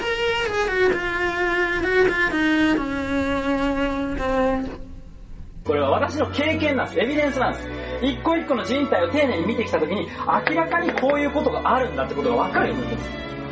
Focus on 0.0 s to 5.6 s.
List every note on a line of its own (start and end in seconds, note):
0.00 0.46 A#4
0.46 0.68 G#4
0.68 0.91 F#4
0.92 1.83 F4
1.83 2.06 F#4
2.08 2.31 F4
2.31 2.77 D#4
2.77 4.16 C#4
4.18 4.65 C4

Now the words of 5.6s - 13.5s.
これは私の経験なんです。エビデンスなんです。一個一個の人体を丁寧に見てきた時に明らかにこういうことがあるんだってことが分かるようになってます。